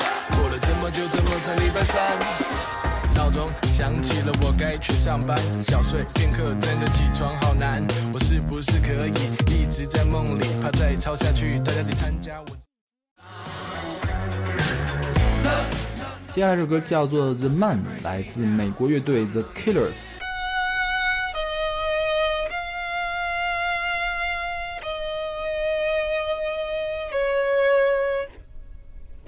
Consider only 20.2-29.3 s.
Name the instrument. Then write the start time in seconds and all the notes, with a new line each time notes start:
violin
20.20 F#5
21.33 D#5
22.50 F5
24.82 D#5
27.11 C#5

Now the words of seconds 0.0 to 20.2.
过了这么久怎么才礼拜三？闹钟响起了，我该去上班。小睡片刻，真的起床好难。我是不是可以一直在梦里？怕再吵下去，大家得参加我。接下来这首歌叫做《The Man》，来自美国乐队 The Killers，